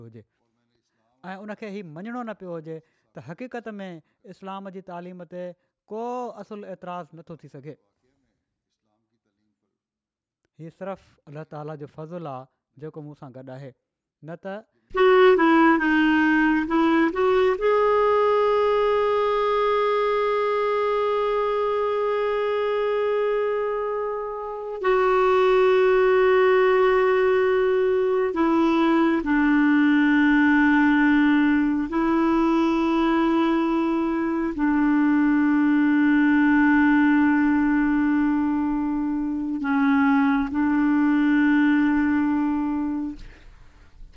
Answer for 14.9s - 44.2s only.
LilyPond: \new Staff \with { instrumentName = "clarinet" } { \time 4/4 \tempo 4 = 68 fis'8 e'8 dis'4 e'8 fis'8 gis'4~ | gis'1~ | gis'2.~ gis'16 fis'8.~ | fis'2.~ fis'16 e'8.~ |
e'16 d'2. e'8.~ | e'2~ e'16 d'4.~ d'16~ | d'1 | cis'4 d'2. | }